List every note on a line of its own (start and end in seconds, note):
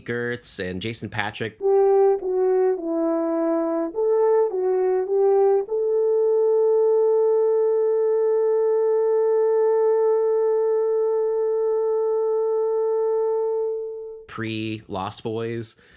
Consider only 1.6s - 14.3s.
1.60 2.18 G4
2.21 2.77 F#4
2.77 3.92 E4
3.93 4.50 A4
4.50 5.07 F#4
5.07 5.64 G4
5.68 14.28 A4